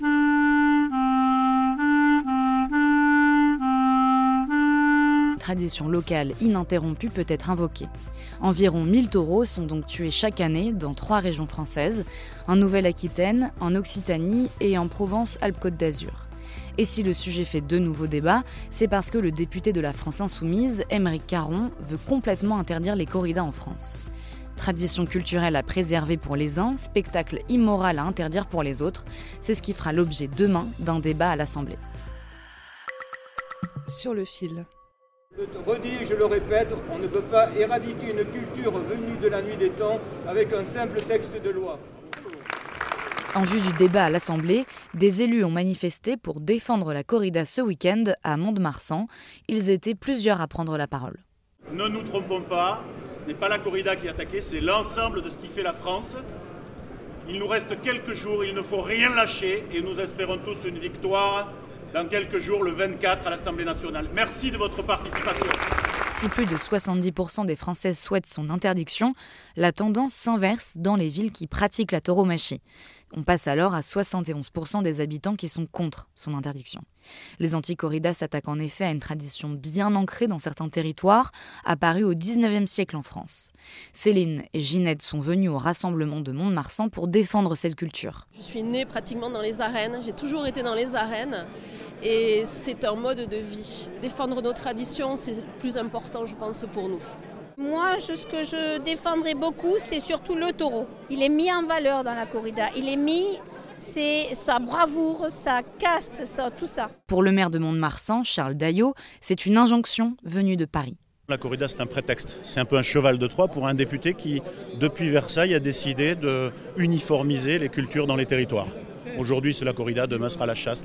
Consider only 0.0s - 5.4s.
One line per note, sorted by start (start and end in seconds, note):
0.00 0.89 D4
0.89 1.76 C4
1.76 2.21 D4
2.23 2.68 C4
2.69 3.58 D4
3.58 4.47 C4
4.47 5.36 D4